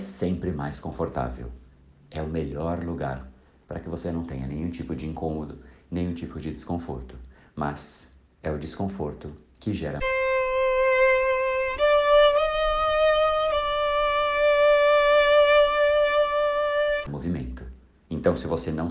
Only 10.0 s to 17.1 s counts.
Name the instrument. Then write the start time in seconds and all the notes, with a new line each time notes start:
violin
10.00 C5
11.78 D5
12.36 D#5
13.51 D5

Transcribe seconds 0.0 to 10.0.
sempre mais confortável é o melhor lugar para que você não tenha nenhum tipo de incômodo, nenhum tipo de desconforto. Mas é o desconforto que gera